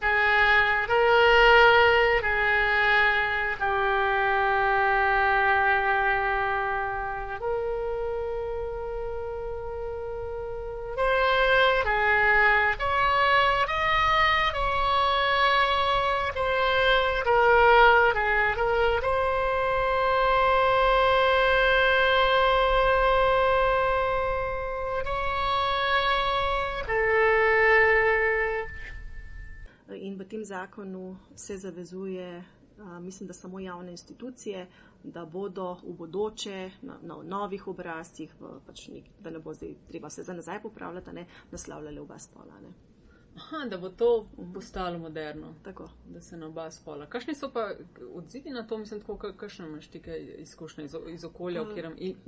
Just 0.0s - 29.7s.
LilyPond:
\new Staff \with { instrumentName = "oboe" } { \time 4/4 \tempo 4 = 67 gis'4 ais'4. gis'4. | g'1~ | g'16 ais'2.~ ais'8.~ | ais'16 c''4 gis'4 cis''4 dis''8.~ |
dis''16 cis''2 c''4 ais'8.~ | ais'16 gis'8 ais'8 c''2~ c''8.~ | c''1 | cis''2 a'2 | }